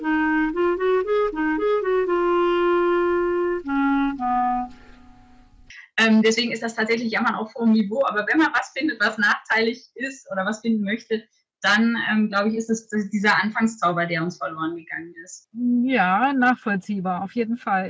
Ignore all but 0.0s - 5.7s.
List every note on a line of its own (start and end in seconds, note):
0.00 0.52 D#4
0.52 0.77 F4
0.77 1.03 F#4
1.04 1.30 G#4
1.32 1.58 D#4
1.58 1.82 G#4
1.82 2.05 F#4
2.05 3.61 F4
3.63 4.15 C#4
4.15 4.67 B3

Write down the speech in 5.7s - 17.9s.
Ähm, deswegen ist das tatsächlich Jammern auf hohem Niveau. Aber wenn man was findet, was nachteilig ist oder was finden möchte, dann ähm, glaube ich, ist es dieser Anfangszauber, der uns verloren gegangen ist. Ja, nachvollziehbar, auf jeden Fall.